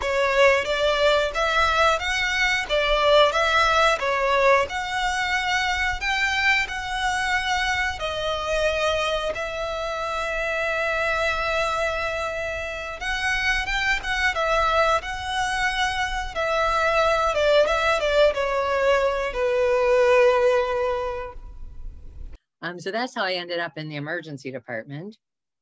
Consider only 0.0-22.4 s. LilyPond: \new Staff \with { instrumentName = "violin" } { \time 4/4 \tempo 4 = 90 cis''4 d''4 e''4 fis''4 | d''4 e''4 cis''4 fis''4~ | fis''4 g''4 fis''2 | dis''2 e''2~ |
e''2.~ e''8 fis''8~ | fis''8 g''8 fis''8 e''4 fis''4.~ | fis''8 e''4. d''8 e''8 d''8 cis''8~ | cis''4 b'2. | }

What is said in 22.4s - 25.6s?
Um, so that's how I ended up in the emergency department.